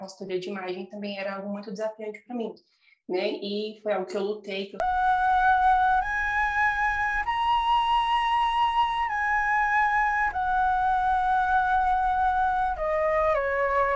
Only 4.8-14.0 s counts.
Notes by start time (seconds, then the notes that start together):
4.80 F#5
6.01 G#5
7.25 A#5
9.08 G#5
10.32 F#5
12.76 D#5
13.34 C#5